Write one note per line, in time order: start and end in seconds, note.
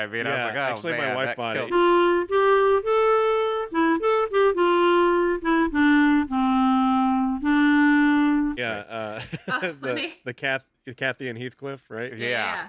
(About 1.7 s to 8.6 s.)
1.70 2.26 F4
2.28 2.82 G4
2.82 3.68 A4
3.71 4.00 E4
4.00 4.28 A4
4.31 4.54 G4
4.54 5.40 F4
5.41 5.70 E4
5.70 6.27 D4
6.28 7.41 C4
7.41 8.55 D4